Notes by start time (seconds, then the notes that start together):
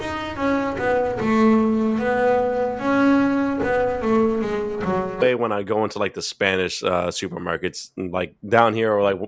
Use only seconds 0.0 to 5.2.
0.00 D#4
0.36 C#4
0.78 B3
1.20 A3
1.98 B3
2.79 C#4
3.63 B3
4.01 A3
4.41 G#3
4.84 F#3